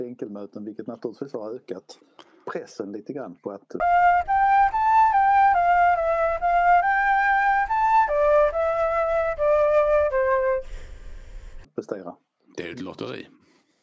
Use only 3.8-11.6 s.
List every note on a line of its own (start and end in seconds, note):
3.80 4.23 F5
4.27 4.70 G5
4.72 5.12 A5
5.12 5.54 G5
5.54 5.95 F5
5.95 6.38 E5
6.40 6.81 F5
6.81 7.66 G5
7.68 8.08 A5
8.08 8.50 D5
8.52 9.37 E5
9.37 10.10 D5
10.10 10.63 C5